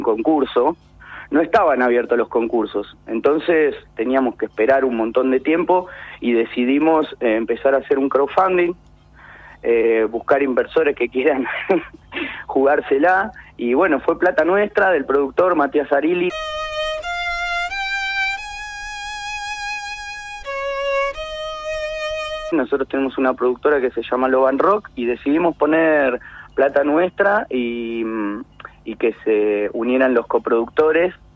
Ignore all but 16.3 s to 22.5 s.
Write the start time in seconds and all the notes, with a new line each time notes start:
16.30 D#5
17.02 F5
17.70 G5
18.37 G#5
20.44 C#5
21.14 D#5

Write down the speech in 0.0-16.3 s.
concurso, no estaban abiertos los concursos. Entonces teníamos que esperar un montón de tiempo y decidimos eh, empezar a hacer un crowdfunding, eh, buscar inversores que quieran jugársela. Y bueno, fue plata nuestra del productor Matías Arili.